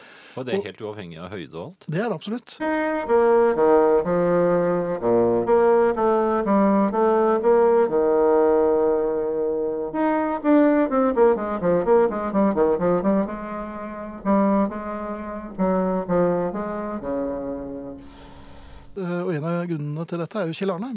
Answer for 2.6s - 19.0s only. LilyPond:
\new Staff \with { instrumentName = "bassoon" } { \time 4/4 \tempo 4 = 125 dis'4 ais4 dis4 f4~ | f4 ais,4 ais4 a4 | g4 a4 ais4 dis4~ | dis2.~ dis16 dis'8.~ |
dis'16 d'4 c'8 ais8 gis8 f8 ais8 gis16~ | gis16 g8 dis8 f8 g8 gis4.~ gis16~ | gis16 g4 gis4.~ gis16 fis4 | f4 gis4 cis2 | }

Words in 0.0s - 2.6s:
Og det er helt uavhengig av høyde og alt. Det er det absolutt.